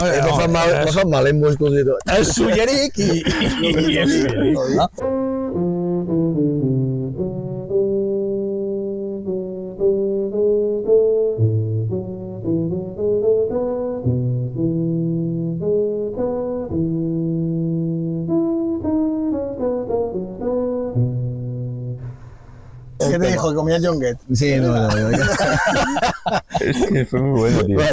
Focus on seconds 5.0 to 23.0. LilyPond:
\new Staff \with { instrumentName = "tuba" } { \time 4/4 \tempo 4 = 113 c'4 f4 e8 d8 c4 | fis4 g2. | fis4 g4 gis4 a4 | a,4 fis4 e8 fis8 gis8 a8 |
b4 b,4 e2 | gis4 b4 e2~ | e4 e'4 dis'4 cis'8 b8 | ais8 fis8 b4 b,2 | }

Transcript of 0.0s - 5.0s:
Me no, fan mal, me fan mal en músculos y todo. i, i, i és no?